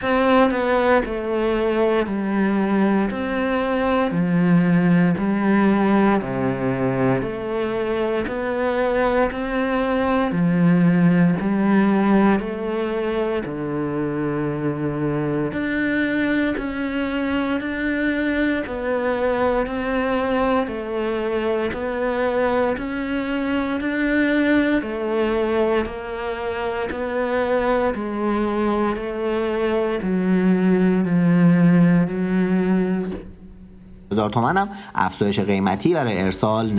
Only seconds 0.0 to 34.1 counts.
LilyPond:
\new Staff \with { instrumentName = "cello" } { \time 4/4 \tempo 4 = 58 c'8 b8 a4 g4 c'4 | f4 g4 c4 a4 | b4 c'4 f4 g4 | a4 d2 d'4 |
cis'4 d'4 b4 c'4 | a4 b4 cis'4 d'4 | a4 ais4 b4 gis4 | a4 fis4 f4 fis4 | }